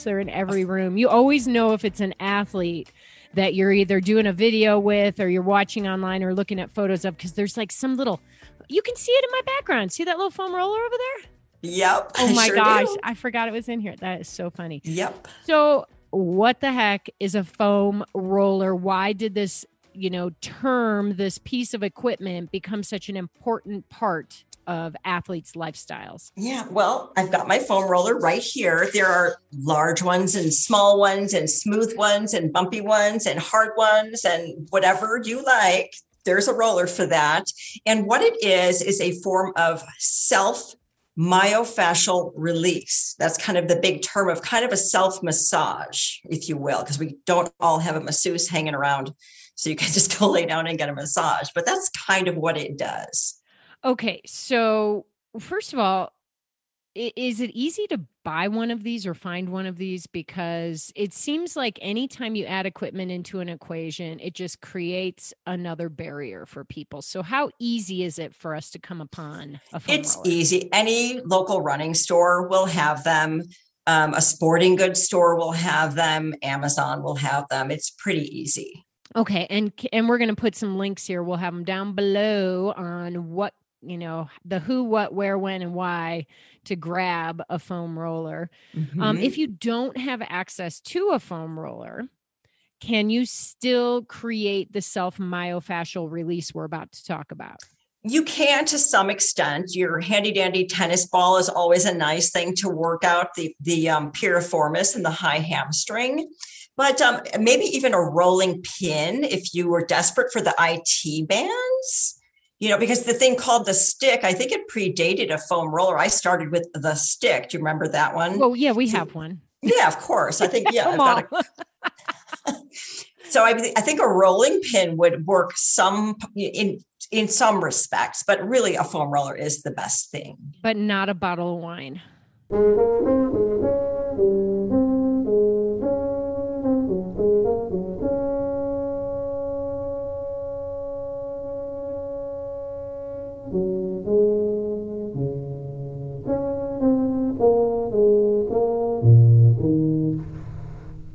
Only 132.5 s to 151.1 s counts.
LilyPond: \new Staff \with { instrumentName = "tuba" } { \time 4/4 \tempo 4 = 109 gis8 ais8 c'8 gis8 cis'4 g4 | c'4 gis4 cis'4. c'8 | fis8 gis8 ais8 fis8 cis'2~ | cis'1~ |
cis'1 | fis4 gis2 cis4~ | cis4 cis'4 c'4 ais4 | gis4 ais4 ais,4 dis4 | }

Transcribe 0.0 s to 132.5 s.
They're in every room. You always know if it's an athlete that you're either doing a video with or you're watching online or looking at photos of because there's like some little, you can see it in my background. See that little foam roller over there? Yep. Oh my sure gosh. Do. I forgot it was in here. That is so funny. Yep. So, what the heck is a foam roller? Why did this, you know, term, this piece of equipment become such an important part of athletes' lifestyles? Yeah, well, I've got my foam roller right here. There are large ones and small ones and smooth ones and bumpy ones and hard ones and whatever you like. There's a roller for that. And what it is, is a form of self myofascial release. That's kind of the big term of kind of a self massage, if you will, because we don't all have a masseuse hanging around. So you can just go lay down and get a massage, but that's kind of what it does. Okay. So, first of all, is it easy to buy one of these or find one of these? Because it seems like anytime you add equipment into an equation, it just creates another barrier for people. So, how easy is it for us to come upon a It's roller? easy. Any local running store will have them. Um, a sporting goods store will have them. Amazon will have them. It's pretty easy. Okay, and and we're going to put some links here. We'll have them down below on what you know the who what where when and why to grab a foam roller. Um, mm-hmm. um, if you don't have access to a foam roller can you still create the self myofascial release we're about to talk about? You can to some extent. Your handy dandy tennis ball is always a nice thing to work out the the um, piriformis and the high hamstring. But um, maybe even a rolling pin if you were desperate for the IT bands you know, because the thing called the stick, I think it predated a foam roller. I started with the stick. Do you remember that one? Oh, yeah, we so, have one. Yeah, of course. I think, yeah, I've got a, so I, I think a rolling pin would work some in in some respects, but really a foam roller is the best thing. But not a bottle of wine.